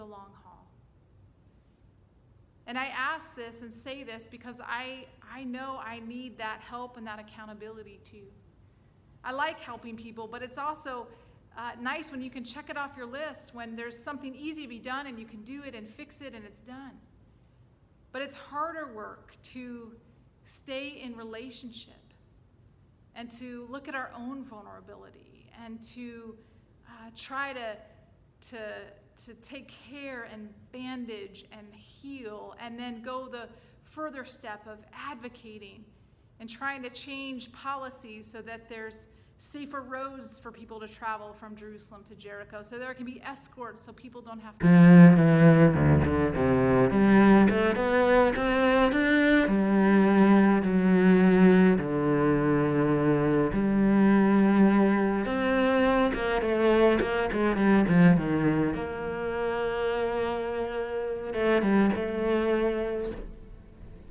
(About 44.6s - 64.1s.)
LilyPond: \new Staff \with { instrumentName = "cello" } { \time 4/4 \tempo 4 = 104 f4 e4 d,8 d8 c4 | g4 a8 b4 c'4 d'8~ | d'8 g2 fis4.~ | fis8 d2. g8~ |
g2~ g8 c'4. | ais8 a4 ais8 gis8 g8 f8 dis8~ | dis8 ais2.~ ais8~ | ais4 a8 g8 a2 | }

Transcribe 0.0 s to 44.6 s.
long haul? And I ask this and say this because I, I know I need that help and that accountability too. I like helping people, but it's also uh, nice when you can check it off your list when there's something easy to be done and you can do it and fix it and it's done. But it's harder work to stay in relationship and to look at our own vulnerability and to uh, try to to, to take care and bandage and heal, and then go the further step of advocating and trying to change policies so that there's safer roads for people to travel from Jerusalem to Jericho, so there can be escorts so people don't have